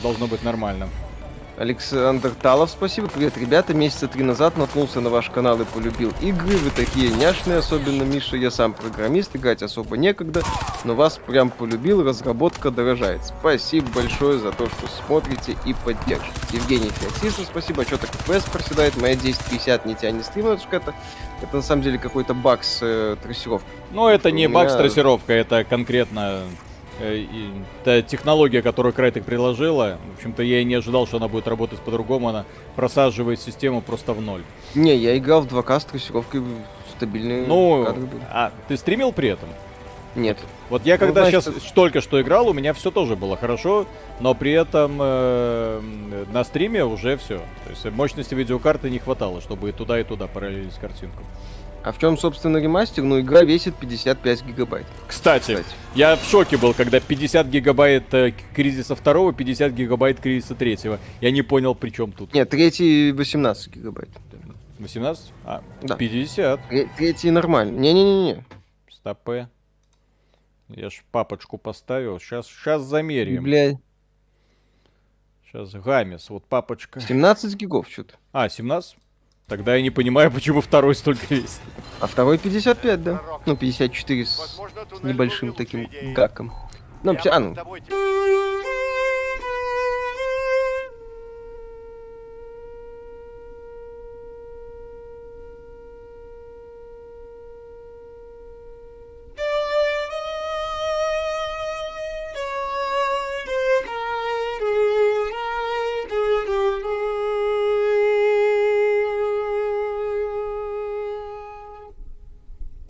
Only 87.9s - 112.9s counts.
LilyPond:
\new Staff \with { instrumentName = "violin" } { \time 4/4 \tempo 4 = 80 g'4 c''4 b'4 c''4 | ais'1~ | ais'1~ | ais'2.~ ais'16 d''8.~ |
d''16 dis''2. cis''8.~ | cis''8. c''8 ais'4 gis'4 ais'8.~ | ais'16 gis'8 g'8 gis'2~ gis'8.~ | gis'1 | }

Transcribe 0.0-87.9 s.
должно быть нормально. Александр Талов, спасибо. Привет, ребята. Месяца три назад наткнулся на ваш канал и полюбил игры. Вы такие няшные, особенно Миша. Я сам программист, играть особо некогда, но вас прям полюбил. Разработка дорожает. Спасибо большое за то, что смотрите и поддерживаете. Евгений Феоктистов, спасибо. Что так FPS проседает? Моя 1050 не тянет стрим, это, это на самом деле какой-то баг с э, трассировкой. Ну, это не меня... баг с трассировкой, это конкретно та технология, которую Крайтек приложила, в общем-то, я и не ожидал, что она будет работать по-другому. Она просаживает систему просто в ноль. Не, я играл в 2К с трассировкой стабильные ну, кадры были. А ты стримил при этом? Нет. Вот я когда ну, значит, сейчас это... только что играл, у меня все тоже было хорошо, но при этом э, на стриме уже все. То есть мощности видеокарты не хватало, чтобы и туда, и туда параллелить картинку. А в чем, собственно, ремастер? Ну, игра весит 55 гигабайт. Кстати, Кстати. я в шоке был, когда 50 гигабайт э, кризиса второго, 50 гигабайт кризиса третьего. Я не понял, при чем тут. Нет, третий 18 гигабайт. 18? А, да. 50. Третий нормально. Не-не-не-не. Стопе. Я ж папочку поставил. Сейчас, сейчас замерим. Блядь. Сейчас Гамес, вот папочка. 17 гигов что-то. А, 17? Тогда я не понимаю, почему второй столько весит. А второй 55, да? Ну, 54 с, с небольшим таким гаком. Ну, а, ну,